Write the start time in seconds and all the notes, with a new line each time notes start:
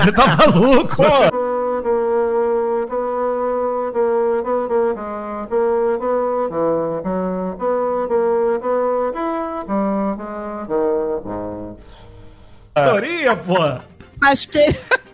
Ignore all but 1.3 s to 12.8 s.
1.30 B3
1.83 A#3
2.88 B3
3.93 A#3
4.43 B3
4.68 A#3
4.95 G#3
5.50 A#3
5.99 B3
6.49 E3
7.03 F#3
7.58 B3
8.08 A#3
8.60 B3
9.13 E4
9.67 G3
10.16 G#3
10.67 D#3
11.24 G#2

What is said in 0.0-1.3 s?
Você tá maluco? Porra.